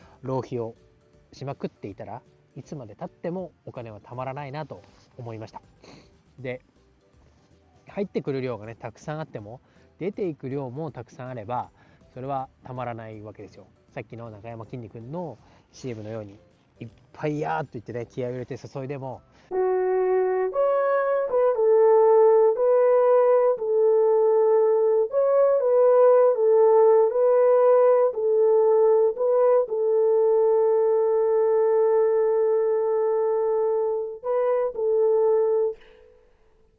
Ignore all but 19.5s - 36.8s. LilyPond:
\new Staff \with { instrumentName = "horn" } { \time 4/4 \tempo 4 = 118 fis'2 cis''4. b'8 | a'2 b'2 | a'2. cis''4 | b'4. a'4. b'4~ |
b'4 a'2 b'4 | a'1~ | a'1~ | a'4 b'4 a'2 | }